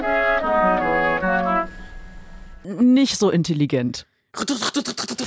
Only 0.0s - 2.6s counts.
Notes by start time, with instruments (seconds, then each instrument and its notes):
0.00 clarinet C#4, bassoon C#4, oboe G#4, flute E5
0.39 bassoon G#3, clarinet B3, oboe D#4, flute D#5
0.61 bassoon F#3
0.78 bassoon E3, oboe G#4, flute C#5
1.21 bassoon F#3, clarinet A#3, oboe F#4
1.45 oboe E4